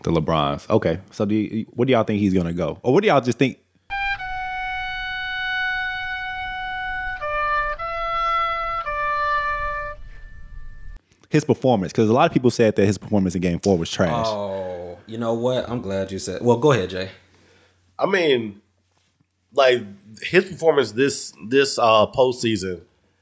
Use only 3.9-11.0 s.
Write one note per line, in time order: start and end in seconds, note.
3.90 4.18 G5
4.18 7.20 F#5
7.20 7.75 D5
7.78 8.84 E5
8.84 9.95 D5